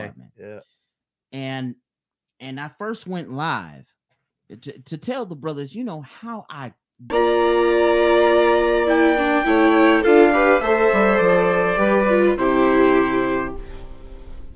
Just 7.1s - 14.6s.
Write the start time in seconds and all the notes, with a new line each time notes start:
7.10 A#3 F4 D5 A#5
8.87 E4 G5
9.18 D4
9.44 A3 E4 C#5
10.02 D4 F4 A4 F5
10.33 G4 B4
10.60 A3 A4 C5 E5
10.92 G3
11.18 F3 D5
11.76 G3 G4 B4
12.09 F4
12.36 C3 E4 G4 C5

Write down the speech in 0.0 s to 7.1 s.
apartment Yeah. and and I first went live to, to tell the brothers, you know how I